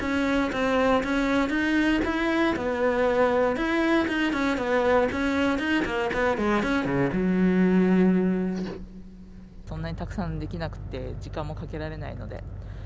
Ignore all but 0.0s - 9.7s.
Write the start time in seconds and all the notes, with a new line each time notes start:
0.00 C#4
0.52 C4
1.03 C#4
1.49 D#4
2.04 E4
2.55 B3
3.56 E4
4.07 D#4
4.32 C#4
4.57 B3
5.11 C#4
5.58 D#4
5.85 A#3
6.13 B3
6.37 G#3
6.62 C#4
6.85 C#3
7.13 F#3